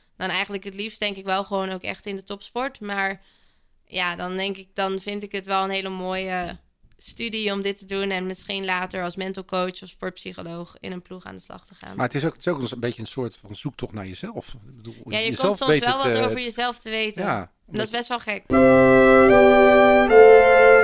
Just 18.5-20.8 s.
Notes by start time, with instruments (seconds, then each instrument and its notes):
18.50 tuba C4, viola G4, horn C5, trumpet E5
19.27 tuba B3, horn D5, trumpet G5
20.07 tuba A3, viola A4, horn C5, trumpet F5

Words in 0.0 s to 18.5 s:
dan eigenlijk het liefst denk ik wel gewoon ook echt in de topsport. Maar ja, dan denk ik, dan vind ik het wel een hele mooie studie om dit te doen. En misschien later als mental coach of sportpsycholoog in een ploeg aan de slag te gaan. Maar het is ook, het is ook een beetje een soort van zoektocht naar jezelf. Ik bedoel, ja, je jezelf komt soms beter wel wat te- over jezelf te weten. Ja, dat is best wel gek.